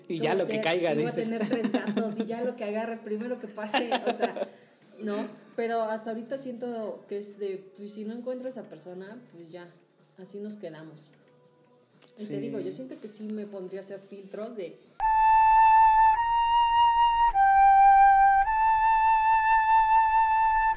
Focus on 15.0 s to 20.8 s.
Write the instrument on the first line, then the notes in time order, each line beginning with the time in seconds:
flute
15.00 A5
16.15 A#5
17.32 G5
18.44 A5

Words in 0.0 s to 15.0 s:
Y ¿qué ya lo que caiga, Y voy a tener tres gatos y ya lo que agarre, primero que pase, o sea, ¿no? Pero hasta ahorita siento que es de, pues si no encuentro a esa persona, pues ya, así nos quedamos. Y te Sí. digo, yo siento que sí me pondría a hacer filtros de,